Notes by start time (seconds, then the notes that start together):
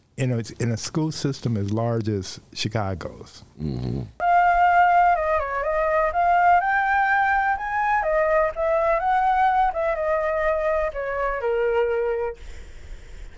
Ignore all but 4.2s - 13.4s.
4.20 F5
5.15 D#5
5.39 C#5
5.63 D#5
6.12 F5
6.60 G5
7.57 G#5
8.03 D#5
8.55 E5
8.99 F#5
9.73 E5
9.95 D#5
10.93 C#5
11.40 A#4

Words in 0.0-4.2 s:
in a in a school system as large as Chicago's, Mm-hmm.